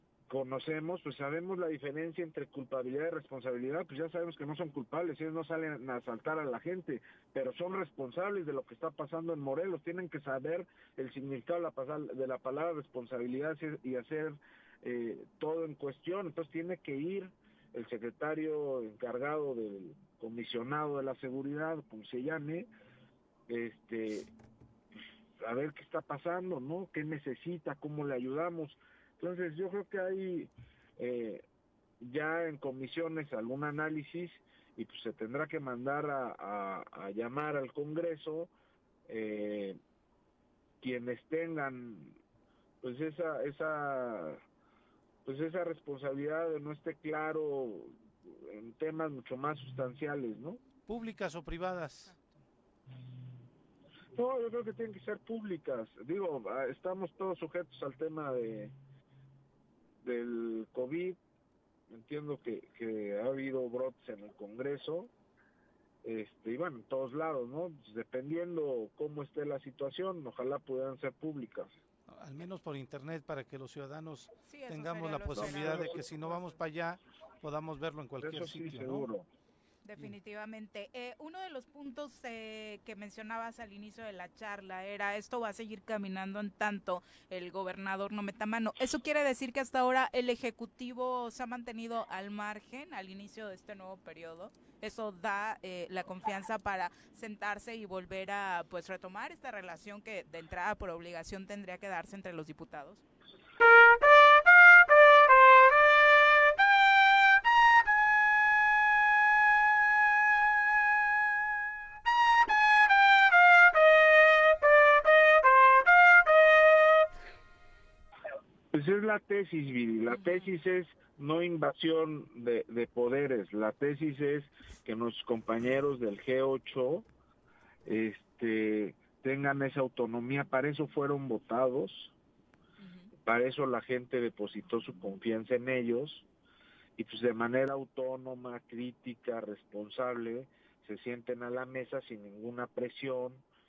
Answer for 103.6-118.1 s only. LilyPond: \new Staff \with { instrumentName = "trumpet" } { \time 4/4 \tempo 4 = 142 ais'4 d''4 f''4 d''4 | c''4 d''2 g''4~ | g''4 ais''4 gis''2~ | gis''1~ |
gis''1 | ais''4 gis''4 g''4 f''4 | dis''2 d''4 dis''4 | c''4 f''4 dis''2 | }